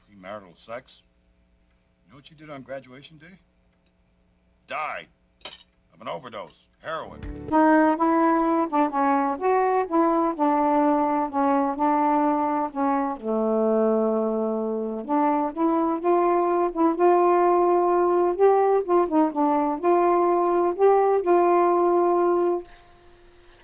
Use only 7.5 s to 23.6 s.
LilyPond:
\new Staff \with { instrumentName = "saxophone" } { \time 4/4 \tempo 4 = 127 dis'4 e'4. d'8 cis'4 | fis'4 e'4 d'2 | cis'4 d'2 cis'4 | a1 |
d'4 e'4 f'4. e'8 | f'2. g'4 | f'8 dis'8 d'4 f'2 | g'4 f'2. | }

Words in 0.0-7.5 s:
premarital sex. You know what she did on graduation day? Died of an overdose, heroin.